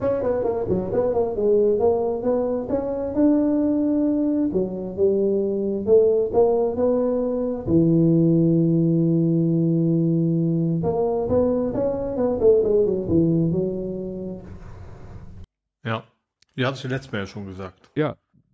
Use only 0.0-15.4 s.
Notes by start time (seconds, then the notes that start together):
0.00 C#4
0.22 B3
0.43 A#3
0.68 F#3
0.92 B3
1.13 A#3
1.36 G#3
1.79 A#3
2.22 B3
2.69 C#4
3.14 D4
4.53 F#3
4.96 G3
5.85 A3
6.33 A#3
6.76 B3
7.67 E3
10.83 A#3
11.28 B3
11.74 C#4
12.17 B3
12.40 A3
12.63 G#3
12.85 F#3
13.08 E3
13.51 F#3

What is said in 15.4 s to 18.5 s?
Ja. Ja, hast du letztes Mal ja schon gesagt. Ja.